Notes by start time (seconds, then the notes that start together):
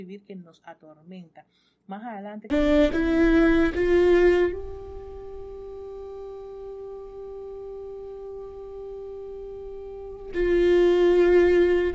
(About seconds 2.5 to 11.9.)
2.50 D4
2.93 E4
3.75 F4
4.52 G4
10.34 F4